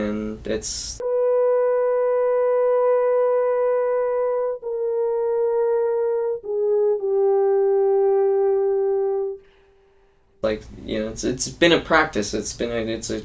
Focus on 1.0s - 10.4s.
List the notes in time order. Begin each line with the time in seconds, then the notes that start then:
1.00 B4
4.62 A#4
6.43 G#4
6.99 G4